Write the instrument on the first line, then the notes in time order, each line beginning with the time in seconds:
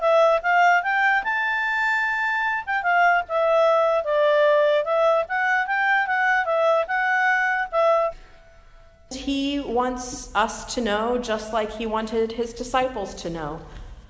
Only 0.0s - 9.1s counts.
clarinet
0.00 E5
0.42 F5
0.82 G5
1.23 A5
2.66 G5
2.82 F5
3.28 E5
4.04 D5
4.84 E5
5.28 F#5
5.67 G5
6.07 F#5
6.45 E5
6.87 F#5
7.71 E5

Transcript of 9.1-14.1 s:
he wants us to know, just like he wanted his disciples to know,